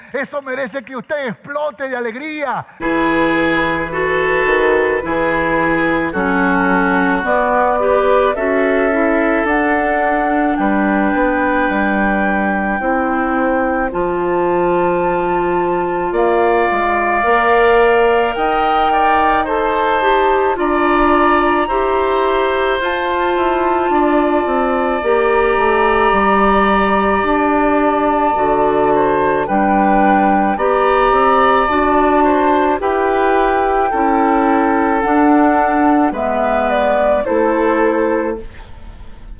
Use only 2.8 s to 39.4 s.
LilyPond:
<<
  \new Staff \with { instrumentName = "flute" } { \time 4/4 \tempo 4 = 54 b'2. a'4 | d''4 e''4 fis''4 g''4~ | g''2 a''2 | f''2 g''4 a''4 |
ais''2 a''2 | ais''2 a''2 | g''4 ais''4 a''4 g''4~ | g''4 fis''4 e''8 d''8 c''4 | }
  \new Staff \with { instrumentName = "oboe" } { \time 4/4 gis'4 a'4 gis'4 fis'4~ | fis'8 b'8 a'2 b'4~ | b'4 c''2. | d''2 dis''8 d''8 c''4 |
d''4 c''2 d''4~ | d''2.~ d''8 c''8 | b'4 d''4. c''8 b'4 | a'2 b'4 a'4 | }
  \new Staff \with { instrumentName = "clarinet" } { \time 4/4 e'4 fis'4 e'4 cis'4 | b8 g'8 fis'8 e'8 d'2~ | d'4 e'4 f'2~ | f'4 ais'2 a'8 g'8 |
f'4 g'4 f'2 | g'2. fis'4 | d'4 g'4 fis'4 g'4 | e'4 d'4 b4 e'4 | }
  \new Staff \with { instrumentName = "bassoon" } { \time 4/4 e4. dis8 e4 fis4 | b4 cis'4 d'4 g8 b8 | g4 c'4 f2 | ais8 gis8 ais4 dis'2 |
d'4 e'4 f'8 e'8 d'8 c'8 | ais8 a8 g4 d'4 d4 | g4 b8 c'8 d'4 e'4 | cis'4 d'4 gis4 a4 | }
>>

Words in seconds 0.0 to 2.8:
Eso merece que usted explote de alegría.